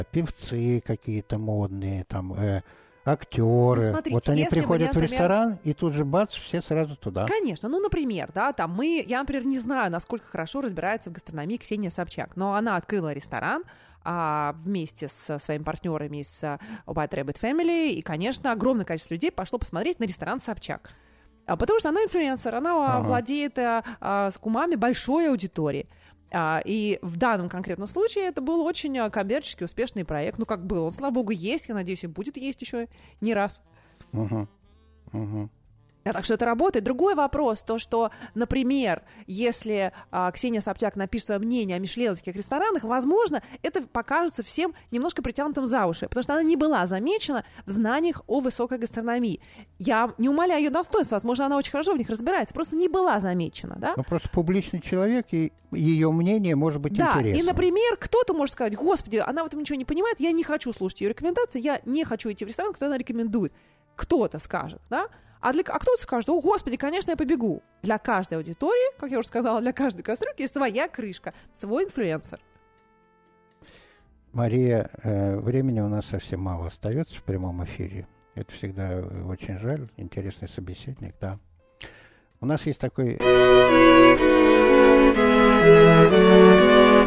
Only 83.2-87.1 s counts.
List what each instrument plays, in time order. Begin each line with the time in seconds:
83.20 cello B2, viola F#4, violin B4 D#5
83.68 viola E4, violin C#5
84.16 cello A3, viola D#4, violin F#4 B4
84.67 viola C#4
85.13 cello G#3, viola B3, violin G#4 E5
85.61 cello E3, viola G#3
86.09 cello F#3, viola A3, violin F#4 D5
86.57 cello G#3, viola B3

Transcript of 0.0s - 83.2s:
певцы какие-то модные, там, э, актеры. Ну, смотрите, вот они приходят я, например... в ресторан, и тут же бац, все сразу туда. Конечно. Ну, например, да, там мы, я, например, не знаю, насколько хорошо разбирается в гастрономии Ксения Собчак, но она открыла ресторан, а, вместе с своими партнерами с White Rabbit Family, и, конечно, огромное количество людей пошло посмотреть на ресторан Собчак. А, потому что она инфлюенсер, она ага. владеет а, а, с кумами большой аудиторией. А, и в данном конкретном случае это был очень а, коммерчески успешный проект. Ну, как был. Он, слава богу, есть. Я надеюсь, и будет есть еще не раз. Угу. Угу. Так что это работает. Другой вопрос, то, что, например, если а, Ксения Собчак напишет свое мнение о мишленовских ресторанах, возможно, это покажется всем немножко притянутым за уши, потому что она не была замечена в знаниях о высокой гастрономии. Я не умоляю ее достоинства, возможно, она очень хорошо в них разбирается, просто не была замечена, да? Ну, просто публичный человек, и ее мнение может быть да, интересным. и, например, кто-то может сказать, господи, она в этом ничего не понимает, я не хочу слушать ее рекомендации, я не хочу идти в ресторан, кто она рекомендует. Кто-то скажет, да? А, для, а кто-то скажет, о, господи, конечно, я побегу. Для каждой аудитории, как я уже сказала, для каждой кастрюльки есть своя крышка, свой инфлюенсер. Мария, э, времени у нас совсем мало остается в прямом эфире. Это всегда очень жаль. Интересный собеседник, да. У нас есть такой